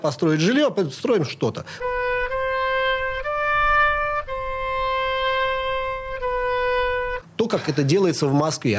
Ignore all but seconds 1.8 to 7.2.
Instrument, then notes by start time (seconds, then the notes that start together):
oboe
1.80 B4
2.29 C5
3.23 D5
4.27 C5
6.20 B4